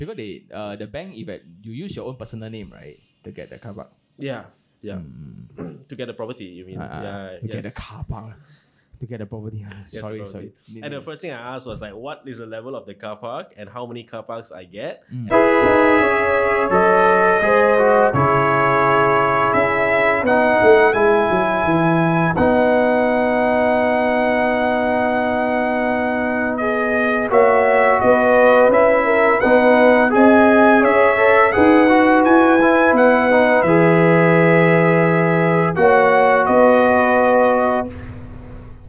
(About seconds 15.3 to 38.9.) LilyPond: <<
  \new Staff \with { instrumentName = "trumpet" } { \time 4/4 \tempo 4 = 85 e''2 dis''2 | cis''2 e''4 fis''4 | gis''2 fis''2~ | fis''1 |
dis''4 e''4 dis''4 e''4 | fis''4 gis''4 e''4 fis''4 | gis''4 fis''4 e''2~ | e''4 fis''4 dis''2 | }
  \new Staff \with { instrumentName = "horn" } { \time 4/4 b'4 cis''2 c''4 | gis'2. b'4~ | b'1~ | b'1~ |
b'4 cis''4 b'4. ais'8 | b'4 dis''4 cis''4 b'4~ | b'1~ | b'4 cis''4 b'2 | }
  \new Staff \with { instrumentName = "trombone" } { \time 4/4 gis'2 a'4 gis'8 fis'8 | e'2. dis'4 | e'2 dis'2~ | dis'1 |
gis'4 fis'2 e'4 | dis'4 gis'4. a'8 gis'8 fis'8~ | fis'8 e'4 dis'8 gis'2~ | gis'4 fis'2. | }
  \new Staff \with { instrumentName = "tuba" } { \time 4/4 e'8 dis'8 cis'4 fis4 gis4 | cis2 cis'4 b8 a8 | gis8 fis8 e4 b2~ | b1~ |
b4 ais4 b4 cis'4 | b4 c'4 cis'4 dis'4 | e'4 b4 e2~ | e4 ais4 b2 | }
>>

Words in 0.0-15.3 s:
Because they, uh, the bank, if you use your own personal name, right, to get the car park. Yeah, yeah. to get the property, you mean? Uh, yeah, to get the car park. To get a property. Ah, Yes, sorry, property. sorry. And the first thing I asked was like, what is the level of the car park and how many car parks I get, Mm.